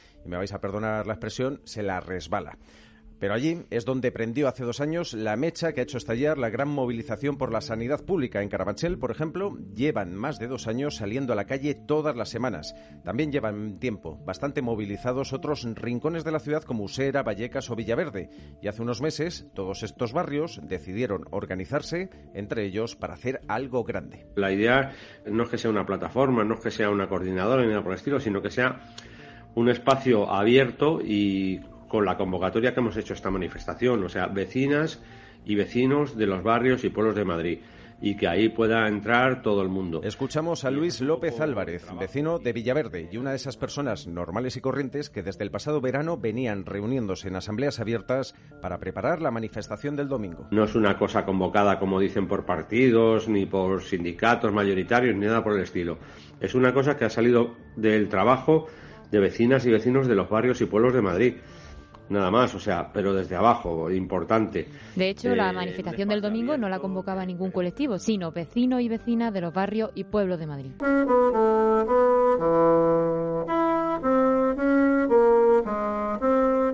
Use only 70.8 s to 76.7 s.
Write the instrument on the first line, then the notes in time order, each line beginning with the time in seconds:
bassoon
70.80 C#4
71.06 B3
71.31 A3
71.86 B3
72.37 E3
73.46 E4
74.01 C4
74.56 C#4
75.08 A#3
75.65 G#3
76.20 C4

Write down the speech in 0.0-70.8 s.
y me vais a perdonar la expresión, se la resbala. Pero allí es donde prendió hace dos años la mecha que ha hecho estallar la gran movilización por la sanidad pública. En Carabanchel, por ejemplo, llevan más de dos años saliendo a la calle todas las semanas. También llevan tiempo bastante movilizados otros rincones de la ciudad como Usera, Vallecas o Villaverde. Y hace unos meses todos estos barrios decidieron organizarse entre ellos para hacer algo grande. La idea no es que sea una plataforma, no es que sea una coordinadora ni nada por el estilo, sino que sea un espacio abierto y con la convocatoria que hemos hecho esta manifestación, o sea, vecinas y vecinos de los barrios y pueblos de Madrid y que ahí pueda entrar todo el mundo. Escuchamos a Luis López Álvarez, vecino de Villaverde y una de esas personas normales y corrientes que desde el pasado verano venían reuniéndose en asambleas abiertas para preparar la manifestación del domingo. No es una cosa convocada, como dicen, por partidos, ni por sindicatos mayoritarios, ni nada por el estilo. Es una cosa que ha salido del trabajo de vecinas y vecinos de los barrios y pueblos de Madrid. Nada más, o sea, pero desde abajo, importante. De hecho, la Eh, manifestación del domingo no la convocaba ningún colectivo, sino vecinos y vecinas de los barrios y pueblos de Madrid.